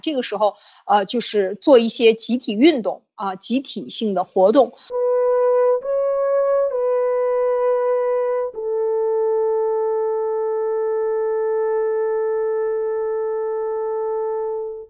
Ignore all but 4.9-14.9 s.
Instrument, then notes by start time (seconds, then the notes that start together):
horn
4.90 B4
5.81 C#5
6.71 B4
8.54 A4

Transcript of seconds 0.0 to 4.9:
这个时候，呃，就是做一些集体运动啊，集体性的活动